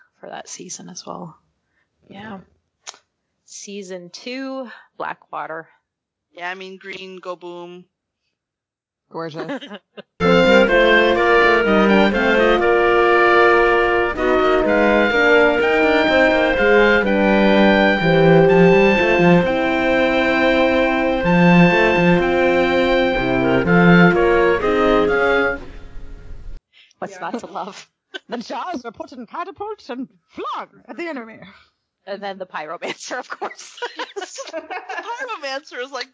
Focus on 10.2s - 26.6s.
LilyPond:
<<
  \new Staff \with { instrumentName = "oboe" } { \time 4/4 \tempo 4 = 125 f''4 c''4 d''4 dis''8 g''8 | f''8 dis''8 d''2.~ | d''16 dis''4 f''2 g''8.~ | g''4~ g''16 f''4 g''4.~ g''16~ |
g''4~ g''16 a''2 g''8.~ | g''2. a''4~ | a''4 g''2. | f''4 cis''4 dis''4 f''4 | }
  \new Staff \with { instrumentName = "clarinet" } { \time 4/4 a'8 ais'8 c''4 ais'2 | c''4 ais'2.~ | ais'16 fis'4 b'4 ais'4.~ ais'16~ | ais'16 c''2 b'4.~ b'16~ |
b'16 c''2.~ c''8.~ | c''1~ | c''2.~ c''8 ais'8 | a'4 ais'4 gis'2 | }
  \new Staff \with { instrumentName = "horn" } { \time 4/4 c'4 f'2 dis'8 d'8 | c'8 f'2.~ f'8~ | f'16 dis'2 d'4 dis'8.~ | dis'4~ dis'16 gis'4 d'4.~ d'16~ |
d'16 g'2 f'4 e'8.~ | e'2. f'4~ | f'2. e'4 | f'2 dis'4 cis'4 | }
  \new Staff \with { instrumentName = "cello" } { \time 4/4 f8 g8 a4 ais8 a8 g4 | a4 ais2.~ | ais16 b8 ais8 gis4 ais4 dis'8 d'16~ | d'16 c'8 ais8 gis4 g4.~ g16~ |
g16 e4 f8 g8 a8 f8 c'8.~ | c'2. f4 | a8 f8 c'2 c4 | f4 ais4 c'4 cis'4 | }
>>